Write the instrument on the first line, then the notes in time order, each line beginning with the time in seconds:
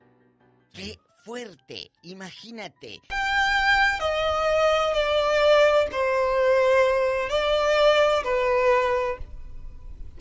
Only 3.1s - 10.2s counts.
violin
3.10 G5
3.99 D#5
4.93 D5
5.91 C5
7.29 D5
8.23 B4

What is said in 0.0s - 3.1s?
¡Qué fuerte! Imagínate.